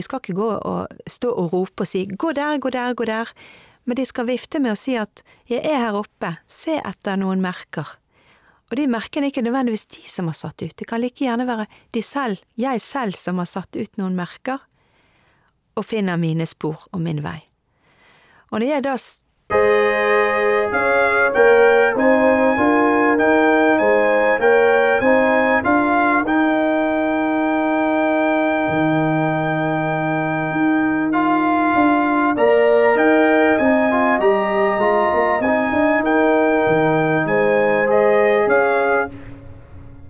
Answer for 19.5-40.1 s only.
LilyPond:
<<
  \new Staff \with { instrumentName = "trumpet" } { \time 4/4 \tempo 4 = 98 dis''2 f''4 g''4 | gis''2 g''4 gis''4 | g''4 gis''4 f''4 g''4~ | g''1~ |
g''2. f''4~ | f''4 ais''4 g''4 gis''4 | ais''2 gis''4 g''4~ | g''4 gis''4 dis''4 f''4 | }
  \new Staff \with { instrumentName = "horn" } { \time 4/4 c''2 cis''2 | c''4 ais'2 c''4 | cis''4 c''4 ais'2~ | ais'1~ |
ais'1~ | ais'4 d''4 dis''2~ | dis''2. ais'4~ | ais'4 c''2 cis''4 | }
  \new Staff \with { instrumentName = "trombone" } { \time 4/4 gis'2. ais'4 | dis'4 f'4 dis'2 | ais'4 dis'4 f'4 dis'4~ | dis'1~ |
dis'2. f'4~ | f'4 ais'2 dis'8 f'8 | g'4 f'4 dis'2~ | dis'2 gis'2 | }
  \new Staff \with { instrumentName = "tuba" } { \time 4/4 gis2 cis'4 ais4 | c'4 d'4 dis'4 gis4 | ais4 c'4 d'4 dis'4~ | dis'2. dis4~ |
dis2 dis'2 | d'4 ais4 dis'4 c'4 | g4 gis8 ais8 c'8 d'8 dis'4 | dis4 gis2 cis'4 | }
>>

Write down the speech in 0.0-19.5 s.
skal ikke gå og stå og rope og si gå der, gå der, gå der, men de skal vifte med å si at jeg er her oppe, se etter noen merker. Og de merkene er ikke nødvendigvis de som har satt ut, det kan like gjerne være de selv, jeg selv som har satt ut noen merker og finner mine spor og min vei. Og når jeg da